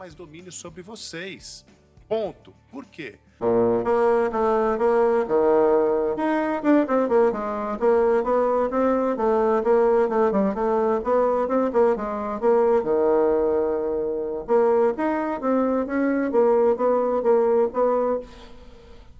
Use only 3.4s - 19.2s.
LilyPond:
\new Staff \with { instrumentName = "bassoon" } { \time 4/4 \tempo 4 = 130 ais,4 ais4 a4 ais4 | dis2 dis'4 d'8 c'8 | ais8 gis4 ais4 b4 c'8~ | c'8 a4 ais4 a8 g8 a8~ |
a8 b4 c'8 ais8 gis4 ais8~ | ais8 dis2.~ dis8 | ais4 dis'4 c'4 cis'4 | ais4 b4 ais4 b4 | }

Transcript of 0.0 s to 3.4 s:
mais domínio sobre vocês. Ponto. Por quê?